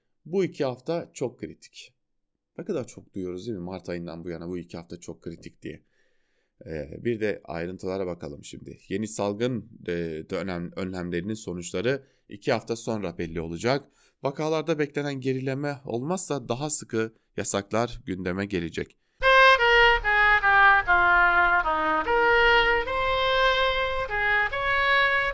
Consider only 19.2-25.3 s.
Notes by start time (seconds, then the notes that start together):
19.22 C5
19.58 A#4
20.03 G#4
20.41 G4
20.86 F4
21.63 D#4
22.05 A#4
22.86 C5
24.08 G#4
24.51 C#5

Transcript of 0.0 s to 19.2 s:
Bu iki hafta çok kritik. Ne kadar çok duyuyoruz değil mi Mart ayından bu yana bu iki hafta çok kritik diye. Ee, bir de ayrıntılara bakalım şimdi. Yeni salgın e, dönem önlemlerinin sonuçları iki hafta sonra belli olacak. Vakalarda beklenen gerileme olmazsa daha sıkı yasaklar gündeme gelecek.